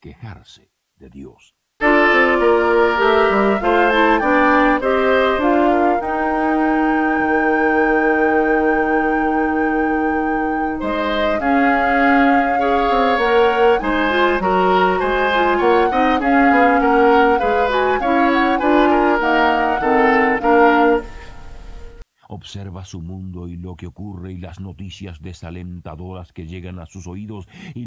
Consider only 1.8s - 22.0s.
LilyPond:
<<
  \new Staff \with { instrumentName = "flute" } { \time 4/4 \tempo 4 = 100 d''2 e''4 f''8 a''8 | g''4 dis''4 f''4 g''4~ | g''1~ | g''2. dis''4 |
f''2. fis''4 | gis''4 ais''4 gis''4 fis''4 | f''4 fis''4 f''8 gis''8 f''8 fis''8 | gis''4 fis''2 f''4 | }
  \new Staff \with { instrumentName = "oboe" } { \time 4/4 a'4 ais'2 c''4 | d''4 c''4. ais'4.~ | ais'1~ | ais'2. c''4 |
gis'2 cis''2 | c''4 ais'4 c''4 cis''8 dis''8 | gis'4 ais'4 b'4 cis''4 | b'8 ais'4. a'4 ais'4 | }
  \new Staff \with { instrumentName = "clarinet" } { \time 4/4 f'2 g'4 f'8 e'8 | d'4 g'4 f'4 dis'4~ | dis'1~ | dis'1 |
cis'2 gis'4 ais'4 | dis'8 f'8 fis'4. f'4 dis'8 | cis'2 gis'8 fis'8 e'4 | f'4 ais4 c'4 d'4 | }
  \new Staff \with { instrumentName = "bassoon" } { \time 4/4 d'8 c'8 ais4 a8 g8 a4 | b4 c'4 d'4 dis'4~ | dis'4 dis2.~ | dis2. gis4 |
cis'2~ cis'8 c'8 ais4 | gis4 fis4 gis4 ais8 c'8 | cis'8 b8 ais4 gis4 cis'4 | d'4 dis'4 dis4 ais4 | }
>>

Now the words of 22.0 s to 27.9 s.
Observa su mundo y lo que ocurre y las noticias desalentadoras que llegan a sus oídos y